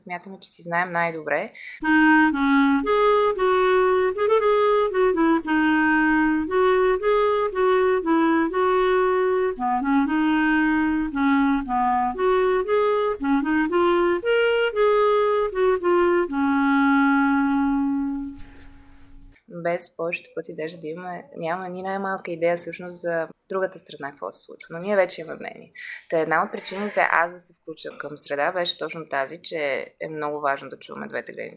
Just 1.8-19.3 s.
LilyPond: \new Staff \with { instrumentName = "clarinet" } { \time 4/4 \tempo 4 = 116 dis'4 cis'4 gis'4 fis'4~ | fis'8 gis'16 a'16 gis'4 fis'8 e'8 dis'4~ | dis'4 fis'4 gis'4 fis'4 | e'4 fis'2 b8 cis'8 |
dis'2 cis'4 b4 | fis'4 gis'4 cis'8 dis'8 f'4 | ais'4 gis'4. fis'8 f'4 | cis'1 | }